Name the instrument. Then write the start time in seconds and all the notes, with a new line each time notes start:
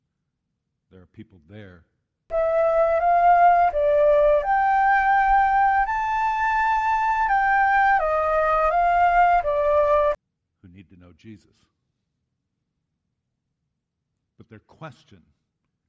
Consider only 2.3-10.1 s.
flute
2.30 E5
2.99 F5
3.72 D5
4.42 G5
5.85 A5
7.28 G5
7.99 D#5
8.70 F5
9.43 D5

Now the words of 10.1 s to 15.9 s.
who need to know Jesus. But their question